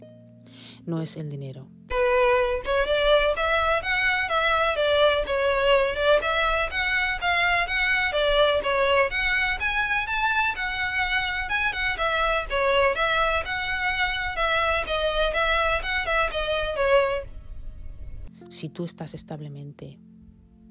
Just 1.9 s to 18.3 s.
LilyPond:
\new Staff \with { instrumentName = "violin" } { \time 4/4 \tempo 4 = 125 b'4. cis''8 d''4 e''4 | fis''4 e''4 d''4 cis''4~ | cis''8 d''8 e''4 fis''4 f''4 | fis''4 d''4 cis''4 fis''4 |
gis''4 a''4 fis''2 | gis''8 fis''8 e''4 cis''4 e''4 | fis''2 e''4 dis''4 | e''4 fis''8 e''8 dis''4 cis''4 | }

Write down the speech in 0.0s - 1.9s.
No es el dinero.